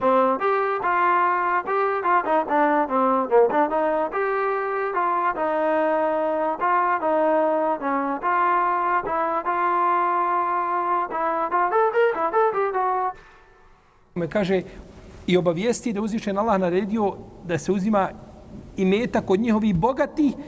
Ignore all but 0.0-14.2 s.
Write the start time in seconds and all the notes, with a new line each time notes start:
0.00 C4
0.39 G4
0.82 F4
1.66 G4
2.03 F4
2.25 D#4
2.48 D4
2.88 C4
3.29 A#3
3.50 D4
3.70 D#4
4.12 G4
4.94 F4
5.35 D#4
6.60 F4
7.00 D#4
7.80 C#4
8.22 F4
9.05 E4
9.45 F4
11.11 E4
11.51 F4
11.71 A4
11.93 A#4
12.14 E4
12.32 A4
12.53 G4
12.73 F#4